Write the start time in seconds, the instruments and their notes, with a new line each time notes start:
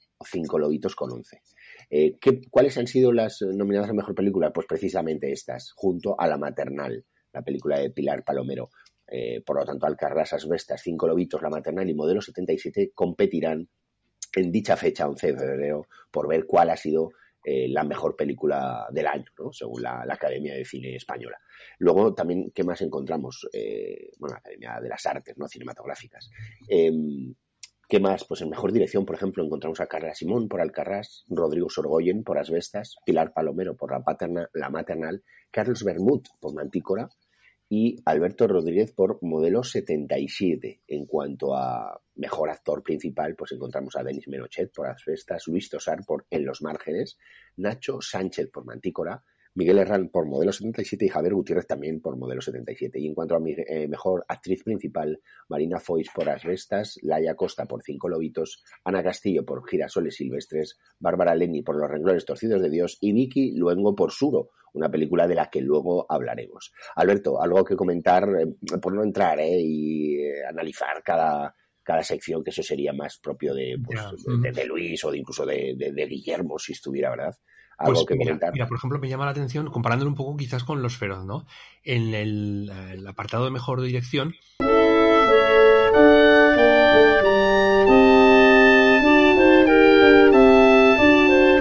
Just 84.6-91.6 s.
84.60 tuba C#4, clarinet A4, oboe E5
84.67 horn E4
85.23 tuba A3, horn A4, clarinet C#5
85.92 tuba D4, clarinet D5, oboe F#5
86.54 tuba A#3, horn D4, oboe G5
86.92 tuba A3
87.20 tuba G3, horn G4, oboe A#5
87.86 tuba C4, clarinet D#5, oboe A5
89.00 tuba D4, horn F#4, clarinet D5
89.35 tuba D#4, clarinet C5
89.65 horn G4, clarinet A#4, oboe G5
90.00 tuba D4
90.32 tuba C4, clarinet E5, oboe A5
90.97 tuba D4, horn F#4, clarinet D5
91.28 clarinet C5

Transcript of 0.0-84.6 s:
o Cinco Lobitos con 11. Eh, ¿qué, ¿Cuáles han sido las nominadas a Mejor Película? Pues precisamente estas, junto a La Maternal, la película de Pilar Palomero. Eh, por lo tanto, Alcarrás, Asbestas, Cinco Lobitos, La Maternal y Modelo 77 competirán en dicha fecha, 11 de febrero, por ver cuál ha sido eh, la mejor película del año, ¿no? según la, Academia de Cine Española. Luego también, ¿qué más encontramos? Eh, bueno, la Academia de las Artes ¿no? Cinematográficas. Em, ¿Qué más? Pues en mejor dirección, por ejemplo, encontramos a Carla Simón por Alcarrás, Rodrigo Sorgoyen por Asbestas, Pilar Palomero por La, Paterna, la Maternal, Carlos Bermud por Mantícora y Alberto Rodríguez por Modelo 77. En cuanto a mejor actor principal, pues encontramos a Denis Menochet por Asbestas, Luis Tosar por En los márgenes, Nacho Sánchez por Mantícora, Miguel Herrán por Modelo 77 y Javier Gutiérrez también por Modelo 77. Y en cuanto a mi, eh, mejor actriz principal, Marina Foix por Asbestas, Laia Costa por Cinco Lobitos, Ana Castillo por Girasoles Silvestres, Bárbara Leni por Los Renglones Torcidos de Dios y Vicky Luengo por Suro, una película de la que luego hablaremos. Alberto, algo que comentar, eh, por no entrar eh, y eh, analizar cada, cada sección, que eso sería más propio de, pues, de, Luis o de incluso de, de, Guillermo, si estuviera, ¿verdad? Algo pues que mira, comentar. Mira, por ejemplo, me llama la atención, comparándolo un poco quizás con Los Feroz, ¿no? En el, el apartado de mejor dirección,